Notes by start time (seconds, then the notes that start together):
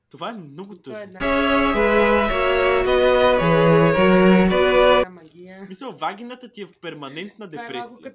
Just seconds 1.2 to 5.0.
1.20 C#4 G#4 C#5 E5
1.74 G#3 B4
2.28 A#3 F#4 C#5
2.84 B3 B4 D#5
3.37 E3 G#4 C#5
3.92 F#3 F#4 A#4
4.49 B3 B4 D5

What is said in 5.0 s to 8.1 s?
една магия. Мисля, вагината ти е в перманентна Това е малко депресия.